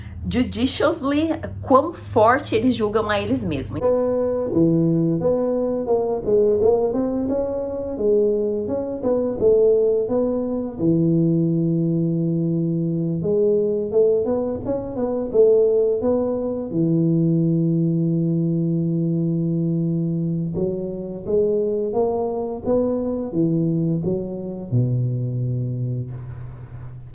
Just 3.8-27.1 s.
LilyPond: \new Staff \with { instrumentName = "tuba" } { \time 4/4 \tempo 4 = 86 b4 e4 b4 ais8 gis8 | ais8 c'8 cis'4 gis4 cis'8 b8 | a4 b4 e2~ | e4. gis4 a8 b8 cis'8 |
b8 a4 b4 e4.~ | e1 | fis4 gis4 ais4 b4 | e4 fis4 b,2 | }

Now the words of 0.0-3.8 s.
judiciously quão forte eles julgam a eles mesmos.